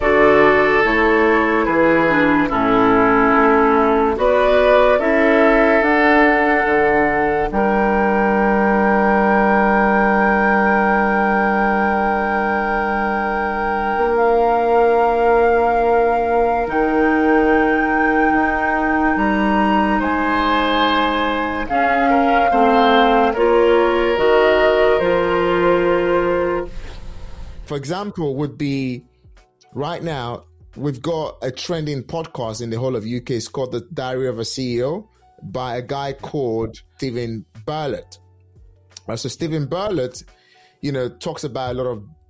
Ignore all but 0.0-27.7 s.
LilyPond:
<<
  \new Staff \with { instrumentName = "flute" } { \time 4/4 \tempo 4 = 72 d''4 cis''4 b'4 a'4~ | a'4 d''4 e''4 fis''4~ | fis''4 g''2.~ | g''1~ |
g''4 f''2. | g''2. ais''4 | gis''2 f''2 | cis''4 dis''4 c''2 | }
  \new Staff \with { instrumentName = "oboe" } { \time 4/4 a'2 gis'4 e'4~ | e'4 b'4 a'2~ | a'4 ais'2.~ | ais'1~ |
ais'1~ | ais'1 | c''2 gis'8 ais'8 c''4 | ais'1 | }
  \new Staff \with { instrumentName = "clarinet" } { \time 4/4 fis'4 e'4. d'8 cis'4~ | cis'4 fis'4 e'4 d'4~ | d'1~ | d'1~ |
d'1 | dis'1~ | dis'2 cis'4 c'4 | f'4 fis'4 f'2 | }
  \new Staff \with { instrumentName = "bassoon" } { \time 4/4 d4 a4 e4 a,4 | a4 b4 cis'4 d'4 | d4 g2.~ | g1~ |
g8. ais2.~ ais16 | dis2 dis'4 g4 | gis2 cis'4 a4 | ais4 dis4 f2 | }
>>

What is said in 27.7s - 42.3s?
for example, would be right now, we've got a trending podcast in the whole of UK. It's called The Diary of a CEO by a guy called Steven Bartlett. Right, so Steven Bartlett, you know, talks about a lot of